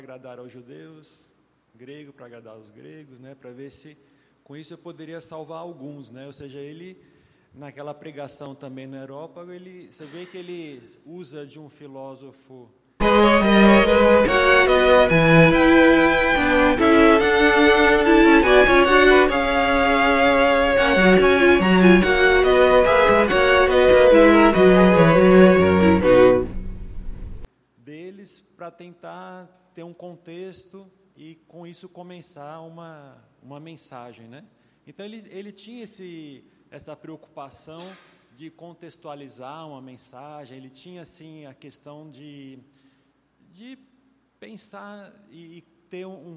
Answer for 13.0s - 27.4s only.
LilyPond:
<<
  \new Staff \with { instrumentName = "violin" } { \time 4/4 \tempo 4 = 143 dis''2. fis''4 | dis''4 gis''4 g''2~ | g''4 e''4 fis''2 | a''4 gis''4 fis''4 f''4~ |
f''2~ f''8 fis''4 gis''8~ | gis''8 ais''8 gis''8 fis''4 dis''4 e''8~ | e''8 fis''4 dis''4 e''4 dis''8~ | dis''8 cis''2~ cis''8 b'4 | }
  \new Staff \with { instrumentName = "violin" } { \time 4/4 b'8 cis''8 dis''8 cis''8 b'4 cis''4 | b'1~ | b'4 a'2.~ | a'4 d''8 cis''4 b'8 cis''4~ |
cis''1~ | cis''2~ cis''8 b'4.~ | b'8 cis''4 b'4. ais'8 b'8~ | b'2 ais'4 fis'4 | }
  \new Staff \with { instrumentName = "viola" } { \time 4/4 gis'4 ais'4. gis'8 fis'4~ | fis'4 e'2. | d'4 e'4 d'2 | e'4 fis'8 f'8 fis'4 gis'4~ |
gis'2~ gis'8 cis'8 fis'4 | f'8 fis'8 f'8 fis'2 gis'8~ | gis'8 fis'2 e'4 fis'8 | gis'4 fis'4. e'8 dis'4 | }
  \new Staff \with { instrumentName = "cello" } { \time 4/4 gis4 g4 gis4 ais4 | b4 e4 e'2 | b4 cis'4 d'2~ | d'8 cis'8 b8 cis'8 d'4 cis'4~ |
cis'2~ cis'8 ais8 fis8 cis'8~ | cis'8 fis4 ais4 b4 ais8 | gis8 ais4 b8 ais8 gis4 fis8~ | fis8 e8 fis4 fis,4 b,4 | }
>>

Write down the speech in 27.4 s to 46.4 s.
deles para tentar ter um contexto e com isso começar uma, uma mensagem. Né? Então ele, ele tinha esse, essa preocupação de contextualizar uma mensagem, ele tinha assim a questão de, de pensar e, e ter um,